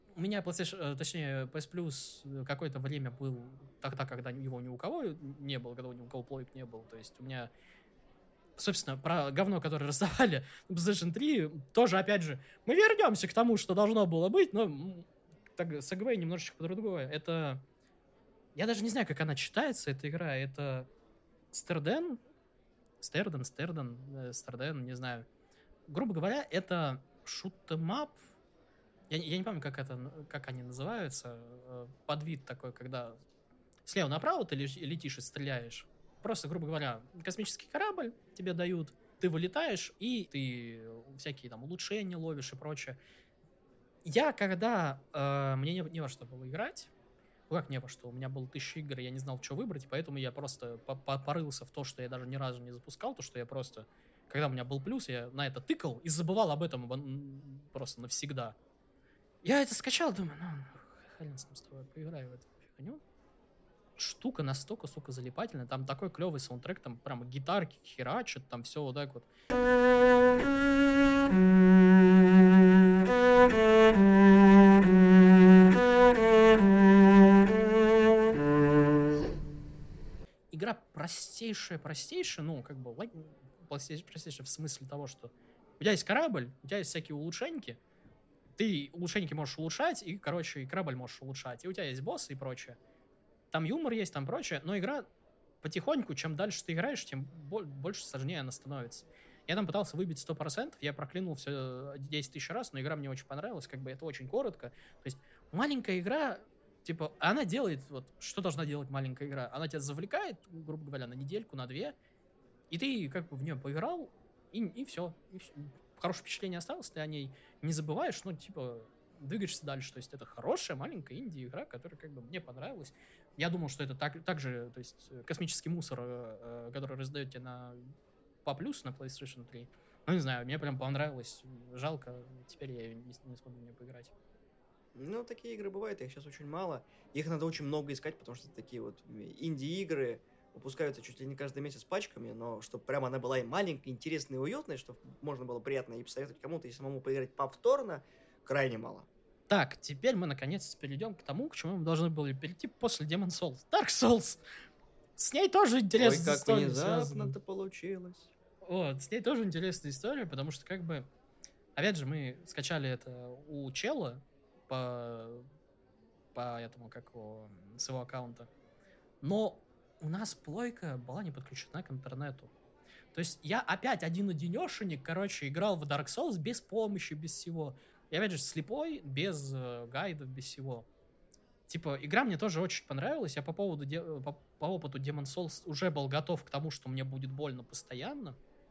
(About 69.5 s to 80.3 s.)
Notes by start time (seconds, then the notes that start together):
69.50 B3
70.42 C#4
71.30 F#3
73.06 B3
73.51 A3
73.94 G3
74.83 F#3
75.73 B3
76.15 A3
76.58 G3
77.47 A3
78.33 D3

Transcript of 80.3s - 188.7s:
Игра простейшая, простейшая, ну, как бы, простейшая в смысле того, что у тебя есть корабль, у тебя есть всякие улучшеньки, ты улучшеньки можешь улучшать, и, короче, и корабль можешь улучшать, и у тебя есть боссы и прочее. Там юмор есть, там прочее, но игра потихоньку, чем дальше ты играешь, тем больше сложнее она становится. Я там пытался выбить 100%, я проклинул все 10 тысяч раз, но игра мне очень понравилась, как бы это очень коротко. То есть маленькая игра, типа, она делает, вот, что должна делать маленькая игра? Она тебя завлекает, грубо говоря, на недельку, на две, и ты как бы в нее поиграл, и, и все. И все. Хорошее впечатление осталось, ты о ней не забываешь, ну, типа, двигаешься дальше. То есть это хорошая маленькая инди-игра, которая как бы мне понравилась. Я думал, что это так, так же, то есть космический мусор, э, который раздаете на по плюс на PlayStation 3. Ну, не знаю, мне прям понравилось. Жалко, теперь я не, не смогу в нее поиграть. Ну, такие игры бывают, их сейчас очень мало. Их надо очень много искать, потому что такие вот инди-игры выпускаются чуть ли не каждый месяц пачками, но чтобы прямо она была и маленькая, интересная и уютная, чтобы можно было приятно и посоветовать кому-то и самому поиграть повторно, крайне мало. Так, теперь мы наконец перейдем к тому, к чему мы должны были перейти после Demon Souls. Dark Souls! С ней тоже интересная Ой, как внезапно это получилось. Вот, с ней тоже интересная история, потому что как бы... Опять же, мы скачали это у Чела по, по этому, как его, с его аккаунта. Но у нас плойка была не подключена к интернету. То есть я опять один-одинешенек, короче, играл в Dark Souls без помощи, без всего. И опять же, слепой, без э, гайдов, без всего. Типа, игра мне тоже очень понравилась. Я по поводу, по, по опыту Demon Souls уже был готов к тому, что мне будет больно постоянно.